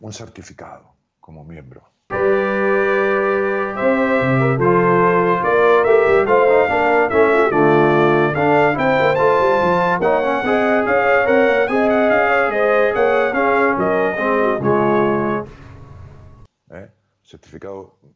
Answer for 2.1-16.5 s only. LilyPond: <<
  \new Staff \with { instrumentName = "trumpet" } { \time 4/4 \tempo 4 = 144 d''1 | e''2 c''2 | d''4 e''4 f''2 | e''4 d''2 f''4 |
g''4 a''2 fis''4~ | fis''4 f''4 fis''4 gis''8 fis''8 | f''4 dis''4 fis''4 f''4 | dis''2 cis''2 | }
  \new Staff \with { instrumentName = "horn" } { \time 4/4 b'1 | c''4. ais'8 a'2 | ais'2 c''4 ais'4 | e'8 f'16 g'16 f'2 a'4 |
c''2. cis''4 | dis''4 cis''2 dis''4~ | dis''8 cis''8 c''4 cis''4 gis'4 | ais'4 gis'8 fis'8 f'2 | }
  \new Staff \with { instrumentName = "trombone" } { \time 4/4 g'1~ | g'2 f'2~ | f'4 g'4 f'8 dis'8 d'4 | cis'4 a2 d'4 |
e'4 f'2 dis'8 cis'8 | gis'2 ais'4 gis'4~ | gis'2. cis'4~ | cis'4 c'4 gis2 | }
  \new Staff \with { instrumentName = "tuba" } { \time 4/4 g1 | c'4 c4 f2 | ais4 a8 g8 a4 ais4 | a4 d2 d'4 |
c'8 ais8 a8 g8 f4 ais4 | c'4 cis'4 c'8 ais8 c'4 | cis'4 gis4 ais4 cis'4 | fis4 gis4 cis2 | }
>>